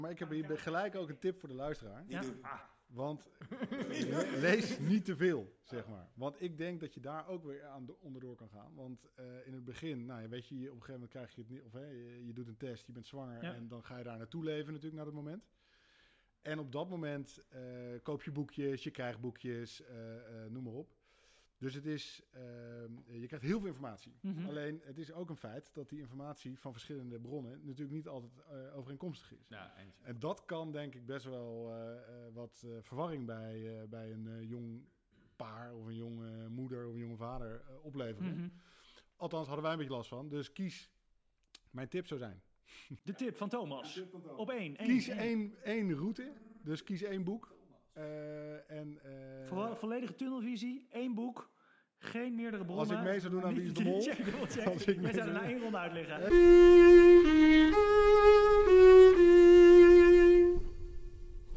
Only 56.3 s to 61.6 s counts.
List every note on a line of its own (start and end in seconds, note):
56.30 57.24 F4
57.24 57.71 D#4
57.72 58.66 G#4
58.66 59.13 F#4
59.15 60.57 F4